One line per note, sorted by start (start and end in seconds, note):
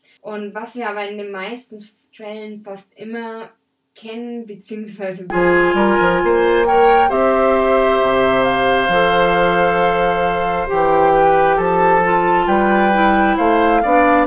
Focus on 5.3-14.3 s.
5.30 5.74 F3
5.30 6.64 F4
5.30 5.75 G#4
5.30 6.65 G#5
5.74 5.96 G3
5.74 6.20 A#4
6.00 6.23 F3
6.23 7.10 A#3
6.23 6.67 C5
6.65 7.09 A#4
6.65 7.08 C#5
6.65 7.10 G5
7.08 7.99 C4
7.08 8.88 G4
7.08 11.11 C5
7.08 8.43 E5
8.01 8.88 C3
8.43 10.67 F5
8.88 10.67 F3
8.88 10.67 A4
10.67 11.58 E3
10.67 12.01 G4
10.67 11.59 G5
11.14 11.56 B4
11.56 12.47 F3
11.56 12.45 A4
11.56 12.47 A5
12.03 12.92 F4
12.47 13.36 G3
12.47 13.36 B4
12.47 13.37 G5
12.92 13.82 E4
13.36 13.83 A3
13.36 13.81 C5
13.36 14.26 F5
13.83 14.27 B3
13.83 14.27 D4
13.83 14.27 D5